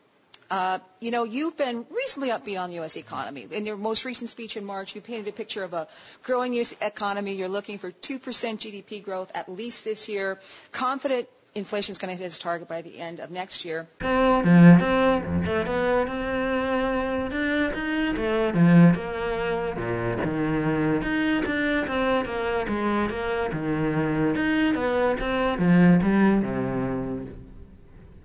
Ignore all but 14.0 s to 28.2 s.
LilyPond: \new Staff \with { instrumentName = "cello" } { \time 4/4 \tempo 4 = 145 c'4 f4 c'4 f,8 a8 | b4 c'2. | d'4 dis'4 a4 f4 | ais2 ais,4 dis4~ |
dis4 dis'4 d'4 c'4 | ais4 gis4 ais4 dis4~ | dis4 dis'4 b4 c'4 | f4 g4 c2 | }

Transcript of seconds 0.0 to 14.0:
Uh, you know, you've been reasonably upbeat on the U.S. economy. In your most recent speech in March, you painted a picture of a growing U.S. economy. You're looking for 2% GDP growth at least this year. Confident inflation is going to hit its target by the end of next year.